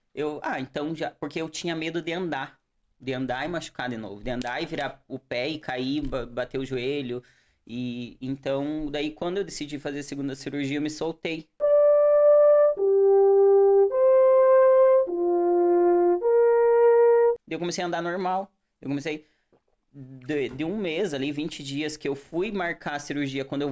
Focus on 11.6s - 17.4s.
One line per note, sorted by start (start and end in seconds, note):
11.60 12.75 D5
12.77 13.90 G4
13.90 15.06 C5
15.07 16.21 F4
16.21 17.36 A#4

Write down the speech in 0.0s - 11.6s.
eu, ah, então já, porque eu tinha medo de andar, de andar e machucar de novo, de andar e virar o pé e cair, ba- bater o joelho. E então, daí quando eu decidi fazer a segunda cirurgia, eu me soltei.